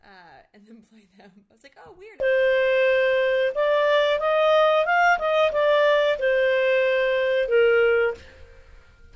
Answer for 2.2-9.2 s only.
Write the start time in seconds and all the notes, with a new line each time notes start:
2.20 C5
3.54 D5
4.19 D#5
4.85 F5
5.18 D#5
5.52 D5
6.18 C5
7.48 A#4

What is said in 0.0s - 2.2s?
uh, and then play them. I was like, oh, weird.